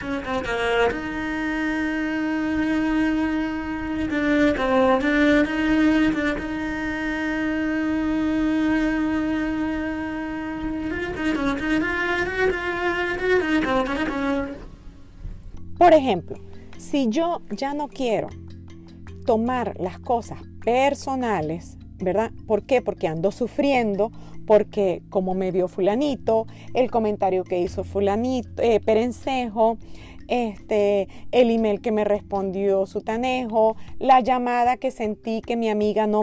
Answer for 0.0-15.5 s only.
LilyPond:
\new Staff \with { instrumentName = "cello" } { \time 4/4 \tempo 4 = 132 cis'8 c'8 ais4 dis'2~ | dis'1~ | dis'4 d'4 c'4 d'4 | dis'4. d'8 dis'2~ |
dis'1~ | dis'1 | f'8 dis'8 cis'8 dis'8 f'4 fis'8 f'8~ | f'4 fis'8 dis'8 c'8 cis'16 dis'16 cis'4 | }